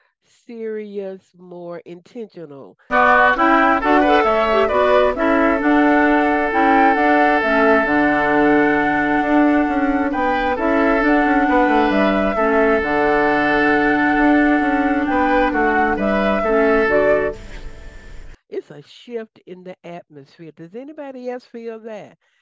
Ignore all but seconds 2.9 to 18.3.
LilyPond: <<
  \new Staff \with { instrumentName = "flute" } { \time 4/4 \tempo 4 = 133 d''4 g''4 fis''4 e''4 | d''4 e''4 fis''2 | g''4 fis''4 e''4 fis''4~ | fis''1 |
g''4 e''4 fis''2 | e''2 fis''2~ | fis''2. g''4 | fis''4 e''2 d''4 | }
  \new Staff \with { instrumentName = "oboe" } { \time 4/4 fis'4 e'4 a'8 b'8 cis''4 | b'4 a'2.~ | a'1~ | a'1 |
b'4 a'2 b'4~ | b'4 a'2.~ | a'2. b'4 | fis'4 b'4 a'2 | }
  \new Staff \with { instrumentName = "clarinet" } { \time 4/4 b4 e'4 fis'8 a'4 g'8 | fis'4 e'4 d'2 | e'4 d'4 cis'4 d'4~ | d'1~ |
d'4 e'4 d'2~ | d'4 cis'4 d'2~ | d'1~ | d'2 cis'4 fis'4 | }
  \new Staff \with { instrumentName = "bassoon" } { \time 4/4 b4 cis'4 d'4 a4 | b4 cis'4 d'2 | cis'4 d'4 a4 d4~ | d2 d'4 cis'4 |
b4 cis'4 d'8 cis'8 b8 a8 | g4 a4 d2~ | d4 d'4 cis'4 b4 | a4 g4 a4 d4 | }
>>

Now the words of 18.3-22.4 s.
It's a shift in the atmosphere. Does anybody else feel that?